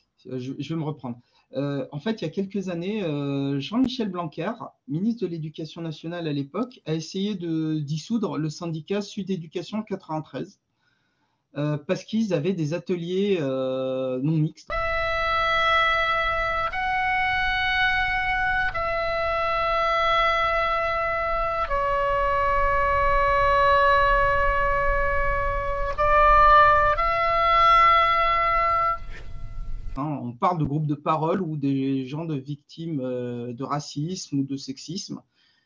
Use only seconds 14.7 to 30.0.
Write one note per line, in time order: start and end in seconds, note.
14.70 16.70 E5
16.71 18.71 F#5
18.73 21.68 E5
21.68 25.93 C#5
25.97 26.96 D5
26.96 28.96 E5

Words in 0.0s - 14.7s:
je, vais me reprendre. en fait, il y a quelques années, Jean-Michel Blanquer, ministre de l'Éducation nationale à l'époque, a essayé de dissoudre le syndicat Sud Éducation 93 euh, parce qu'ils avaient des ateliers euh, non mixtes.